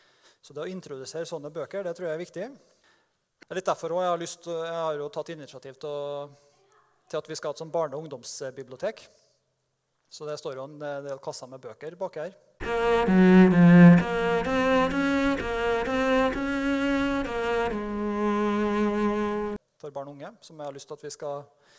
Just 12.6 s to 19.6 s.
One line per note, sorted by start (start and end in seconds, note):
12.64 13.07 A#3
13.07 13.51 F#3
13.51 13.98 F3
14.00 14.45 A#3
14.45 14.91 C4
14.91 15.37 C#4
15.40 15.86 A#3
15.86 16.32 C4
16.33 17.25 C#4
17.25 17.70 A#3
17.70 19.56 G#3